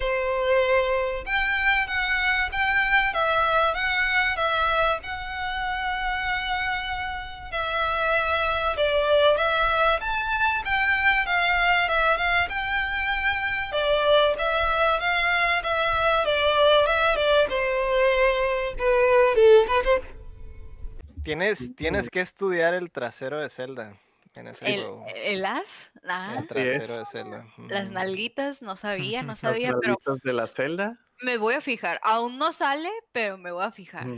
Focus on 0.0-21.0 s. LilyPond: \new Staff \with { instrumentName = "violin" } { \time 4/4 \tempo 4 = 96 c''2 g''4 fis''4 | g''4 e''4 fis''4 e''4 | fis''1 | e''2 d''4 e''4 |
a''4 g''4 f''4 e''8 f''8 | g''2 d''4 e''4 | f''4 e''4 d''4 e''8 d''8 | c''2 b'4 a'8 b'16 c''16 | }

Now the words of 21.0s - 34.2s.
Tienes, tienes que estudiar el trasero de Zelda en ese El, juego. el as, ah, El trasero de Zelda. las nalguitas, no sabía, no Las sabía, pero Nalguitas de la celda. me voy a fijar. Aún no sale, pero me voy a fijar.